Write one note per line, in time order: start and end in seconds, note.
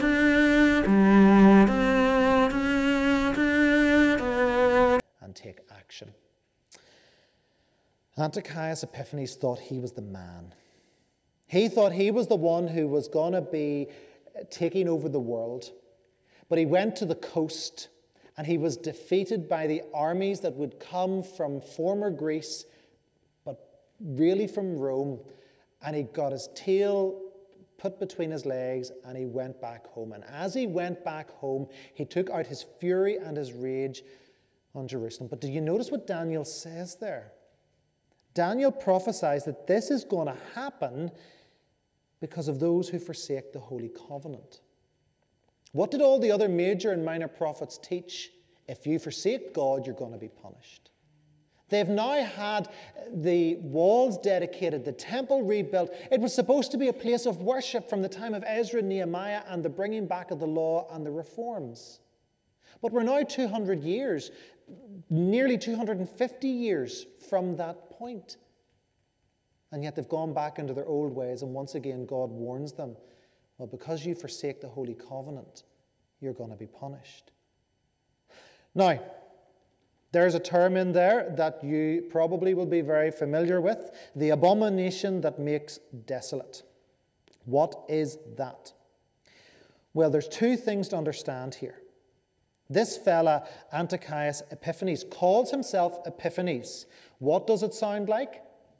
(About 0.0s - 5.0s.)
0.00 0.83 D4
0.86 1.67 G3
1.67 2.50 C4
2.51 3.34 C#4
3.35 4.18 D4
4.19 5.00 B3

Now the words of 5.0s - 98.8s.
and take action. Antiochus Epiphanes thought he was the man. He thought he was the one who was going to be taking over the world. But he went to the coast and he was defeated by the armies that would come from former Greece, but really from Rome. And he got his tail put between his legs and he went back home. And as he went back home, he took out his fury and his rage on Jerusalem. But do you notice what Daniel says there? Daniel prophesies that this is going to happen because of those who forsake the holy covenant. What did all the other major and minor prophets teach? If you forsake God, you're going to be punished. They've now had the walls dedicated, the temple rebuilt. It was supposed to be a place of worship from the time of Ezra and Nehemiah and the bringing back of the law and the reforms. But we're now 200 years, nearly 250 years from that point. And yet they've gone back into their old ways, and once again, God warns them well, because you forsake the holy covenant, you're going to be punished. Now, there's a term in there that you probably will be very familiar with the abomination that makes desolate. What is that? Well, there's two things to understand here. This fella, Antiochus Epiphanes, calls himself Epiphanes. What does it sound like?